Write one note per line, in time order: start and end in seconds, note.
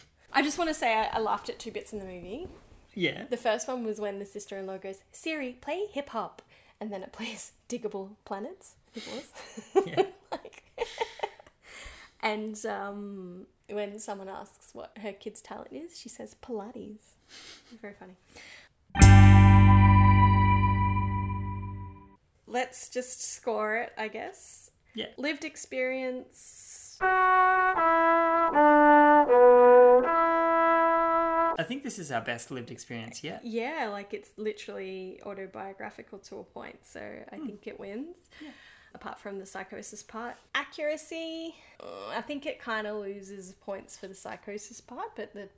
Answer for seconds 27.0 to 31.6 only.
27.01 27.76 F#4
27.76 28.52 E4
28.54 29.27 D4
29.27 30.03 B3
30.03 31.55 E4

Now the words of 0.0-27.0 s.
I just want to say I, I laughed at two bits in the movie. Yeah. The first one was when the sister in law goes, Siri, play hip hop. And then it plays Diggable Planets. It was. Yeah. like, and um, when someone asks what her kid's talent is, she says Pilates. Very funny. Let's just score it, I guess. Yeah. Lived experience.